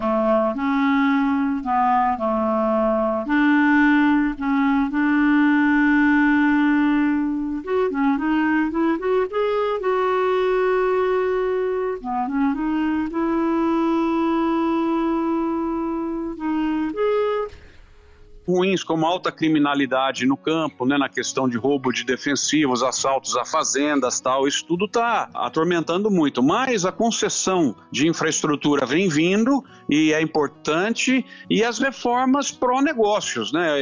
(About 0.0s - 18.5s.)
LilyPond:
\new Staff \with { instrumentName = "clarinet" } { \time 4/4 \tempo 4 = 110 a4 cis'2 b4 | a2 d'2 | cis'4 d'2.~ | d'2 fis'8 cis'8 dis'4 |
e'8 fis'8 gis'4 fis'2~ | fis'2 b8 cis'8 dis'4 | e'1~ | e'2 dis'4 gis'4 | }